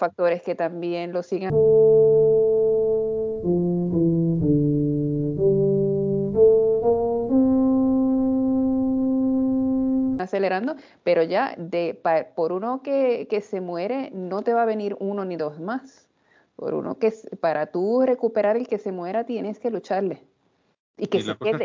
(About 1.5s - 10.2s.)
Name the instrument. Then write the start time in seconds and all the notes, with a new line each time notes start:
tuba
1.50 A3
3.43 F3
3.91 E3
4.41 D3
5.36 G3
6.34 A3
6.81 A#3
7.28 C4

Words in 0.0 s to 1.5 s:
factores que también lo siguen